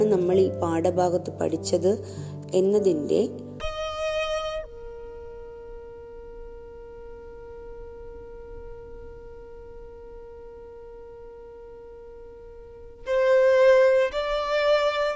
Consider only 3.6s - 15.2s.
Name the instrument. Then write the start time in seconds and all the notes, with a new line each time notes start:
violin
3.60 D#5
4.63 A#4
13.05 C5
14.12 D5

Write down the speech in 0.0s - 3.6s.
നമ്മൾ ഈ പാഠഭാഗത്ത് പഠിച്ചത് എന്നതിന്റെ